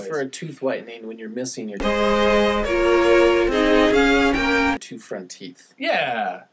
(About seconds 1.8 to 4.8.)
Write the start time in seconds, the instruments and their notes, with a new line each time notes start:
1.80 cello G#3, viola G#4, violin C5 D#5
2.64 cello A#3, viola F4, violin A#4 C#5
3.47 cello C4, viola D#4, violin G#4 D#5
3.91 cello C#4, viola C#4, violin F5
4.33 cello A#3, violin A#4 G5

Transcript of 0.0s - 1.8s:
place. for a tooth whitening when you're missing your